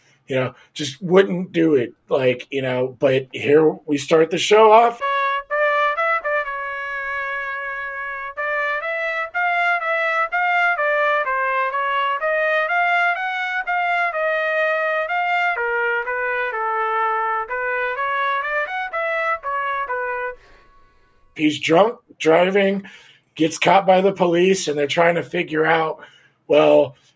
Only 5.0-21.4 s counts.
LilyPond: \new Staff \with { instrumentName = "trumpet" } { \time 4/4 \tempo 4 = 125 cis''4 d''4 e''8 d''8 cis''4~ | cis''2. d''4 | e''4 f''4 e''4 f''4 | d''4 c''4 cis''4 dis''4 |
f''4 fis''4 f''4 dis''4~ | dis''4 f''4 ais'4 b'4 | a'2 b'4 cis''4 | d''8 fis''8 e''4 cis''4 b'4 | }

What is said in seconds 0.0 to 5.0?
you know, just wouldn't do it. Like, you know, but here we start the show off.